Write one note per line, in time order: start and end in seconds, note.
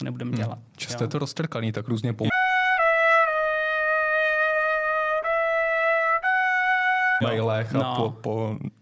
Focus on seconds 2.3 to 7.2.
2.30 2.78 F#5
2.78 3.26 E5
3.26 5.22 D#5
5.23 6.21 E5
6.22 7.20 F#5